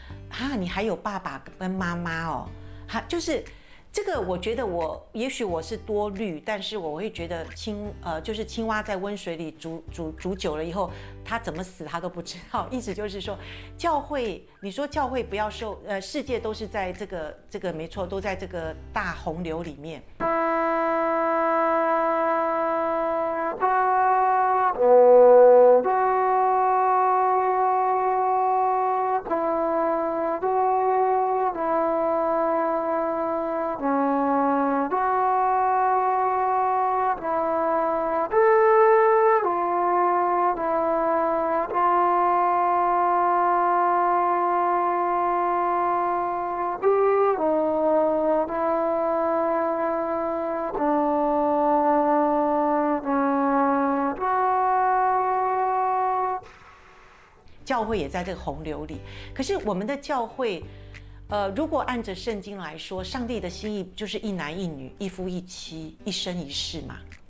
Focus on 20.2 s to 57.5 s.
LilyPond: \new Staff \with { instrumentName = "trombone" } { \time 4/4 \tempo 4 = 53 e'2. fis'4 | b4 fis'2. | e'4 fis'4 e'2 | cis'4 fis'2 e'4 |
a'4 f'4 e'4 f'4~ | f'2.~ f'8 g'8 | dis'4 e'2 d'4~ | d'4 cis'4 fis'2 | }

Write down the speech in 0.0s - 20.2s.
啊，你还有爸爸跟妈妈哦，哈，就是这个我觉得我也许我是多虑，但是我会觉得青呃就是青蛙在温水里煮煮煮久了以后，它怎么死它都不知道。意思就是说，教会你说教会不要受呃世界都是在这个这个没错，都在这个大洪流里面，